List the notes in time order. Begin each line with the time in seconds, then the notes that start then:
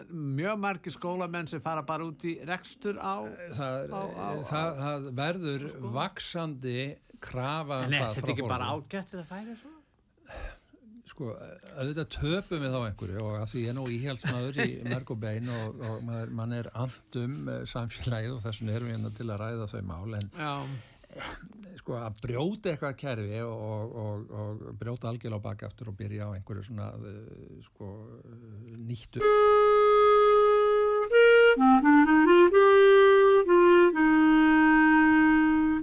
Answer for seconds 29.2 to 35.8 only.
29.20 G#4
31.10 A#4
31.56 C4
31.81 D4
32.04 D#4
32.25 F4
32.50 G4
33.45 F4
33.91 D#4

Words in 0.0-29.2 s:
mjög margi skólamenn sem fara bara út í rekstur á það, á, á, það, það verður sko? vaksandi krafa en er þetta ekki bara ágætt að færa svo? sko, auðvitað töpum við þá einhverju og því ég er nú íhjálpsmaður í mörg og bein og, og mann er andum eh, samfélagið og þessum erum við hérna til að ræða þau mál en sko að brjóta eitthvað kerfi og, og, og brjóta algjörlega á bakaftur og byrja á einhverju svona uh, sko nýtt